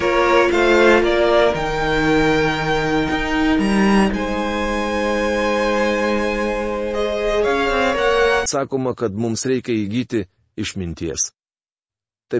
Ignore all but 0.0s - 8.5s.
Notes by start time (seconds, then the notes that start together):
0.00 A#3 F4 A#4 C#5
0.51 A3 C5 F5
1.01 A#3 A#4 D5
1.54 D#3 D#4 G5
3.10 D#4
3.58 G3 A#5
4.12 G#3 C5 G#5
6.93 G#4 D#5
7.42 C#4 C#5 F5
7.70 C4
7.93 A#3 A#4 F#5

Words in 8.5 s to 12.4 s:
sakoma, kad mums reikia įgyti išminties. Tai